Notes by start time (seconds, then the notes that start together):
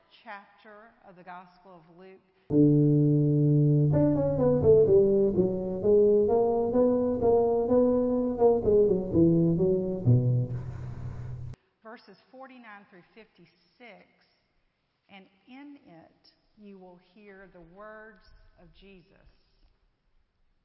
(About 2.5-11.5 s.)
2.50 D3
3.92 D4
4.15 C#4
4.38 B3
4.62 A3
4.86 G3
5.36 F#3
5.82 G#3
6.28 A#3
6.72 B3
7.21 A#3
7.68 B3
8.38 A#3
8.64 G#3
8.87 F#3
9.13 E3
9.57 F#3
10.05 B2